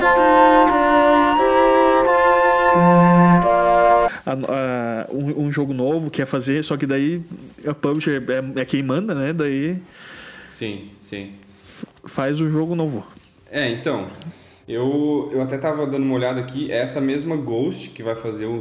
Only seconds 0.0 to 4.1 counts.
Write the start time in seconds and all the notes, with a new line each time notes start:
0.00 F4 C5 A5
0.16 D#4
0.68 D4 D5 A#5
1.37 E4 G4 C5
2.03 F4 A5
2.75 F3
3.41 A#3 D5 F5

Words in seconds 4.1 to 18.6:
a, a, um, um, jogo novo, quer fazer, só que daí o publisher é, é quem manda, né? Daí. Sim, sim. Faz o jogo novo. É, então. Eu, eu até tava dando uma olhada aqui, essa mesma Ghost que vai fazer o